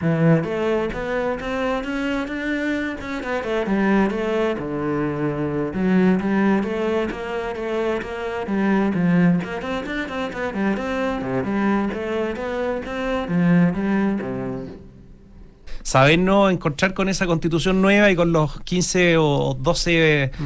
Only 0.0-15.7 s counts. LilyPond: \new Staff \with { instrumentName = "cello" } { \time 4/4 \tempo 4 = 131 e4 a4 b4 c'4 | cis'4 d'4. cis'8 b8 a8 | g4 a4 d2~ | d8 fis4 g4 a4 ais8~ |
ais8 a4 ais4 g4 f8~ | f8 ais8 c'8 d'8 c'8 b8 g8 c'8~ | c'8 c8 g4 a4 b4 | c'4 f4 g4 c4 | }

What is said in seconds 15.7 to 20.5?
sabernos encontrar con esa constitución nueva y con los 15 o 12